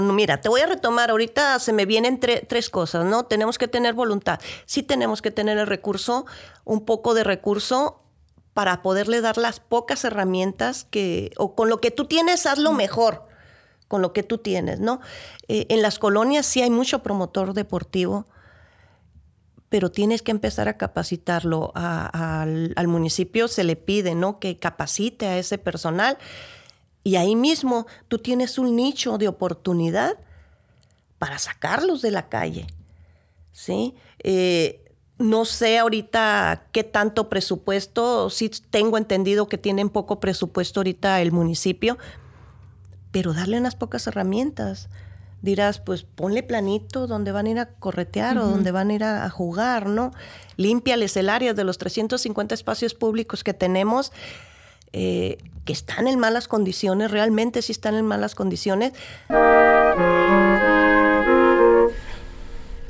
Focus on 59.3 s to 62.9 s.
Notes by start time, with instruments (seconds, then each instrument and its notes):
59.30 bassoon D#3, clarinet A#3, oboe G4, flute D#5
59.92 bassoon F3, clarinet F4, oboe G#4, flute C#5
60.27 bassoon G3
60.59 bassoon G#3, clarinet D#4, flute C5
61.22 bassoon C4, clarinet F4, flute A#4
61.55 bassoon A#3, flute C5
61.71 flute C#5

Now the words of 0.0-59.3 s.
Mira, te voy a retomar, ahorita se me vienen tre- tres cosas, ¿no? Tenemos que tener voluntad, sí tenemos que tener el recurso, un poco de recurso para poderle dar las pocas herramientas que, o con lo que tú tienes, haz lo mejor, con lo que tú tienes, ¿no? Eh, en las colonias sí hay mucho promotor deportivo, pero tienes que empezar a capacitarlo. A- al, al municipio se le pide, ¿no? Que capacite a ese personal. Y ahí mismo tú tienes un nicho de oportunidad para sacarlos de la calle. ¿Sí? Eh, no sé ahorita qué tanto presupuesto, sí tengo entendido que tienen poco presupuesto ahorita el municipio, pero darle unas pocas herramientas. Dirás, pues ponle planito donde van a ir a corretear o donde van a ir a, a jugar, ¿no? Límpiales el área de los 350 espacios públicos que tenemos, eh, que están en malas condiciones, realmente sí están en malas condiciones,